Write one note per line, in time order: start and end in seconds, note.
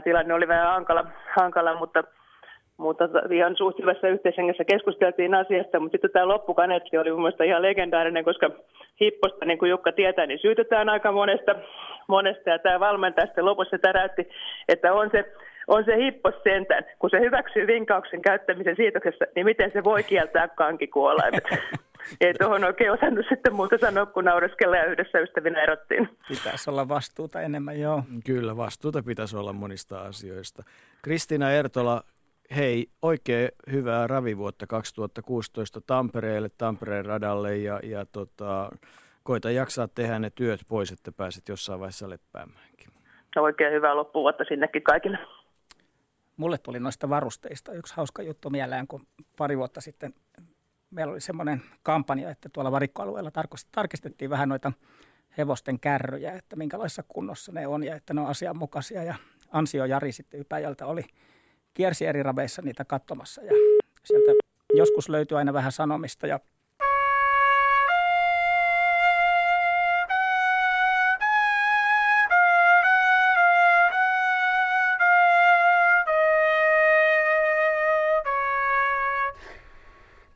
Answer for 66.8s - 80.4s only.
66.80 67.88 C#5
67.88 70.06 F5
70.08 71.17 F#5
71.20 72.29 G#5
72.29 72.83 F5
72.83 73.36 F#5
73.36 73.90 F5
73.91 74.99 F#5
74.99 76.06 F5
76.06 78.24 D#5
78.24 79.34 C#5